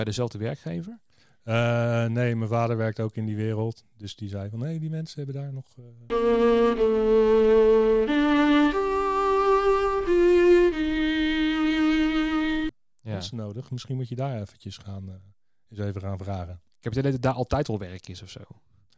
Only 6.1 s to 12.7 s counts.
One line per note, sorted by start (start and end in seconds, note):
6.10 6.76 A#3
6.76 8.07 A3
8.07 8.72 D4
8.72 10.04 G4
10.07 10.72 F4
10.72 12.69 D#4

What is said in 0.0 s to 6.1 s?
dezelfde werkgever? Eh, nee, mijn vader werkt ook in die wereld. Dus die zei van, nee, die mensen hebben daar nog eh,